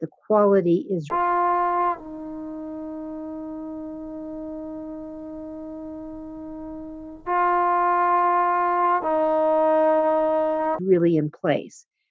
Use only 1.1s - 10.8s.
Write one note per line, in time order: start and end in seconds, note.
1.10 1.97 F4
1.97 7.26 D#4
7.26 9.02 F4
9.02 10.79 D#4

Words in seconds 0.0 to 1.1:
the quality is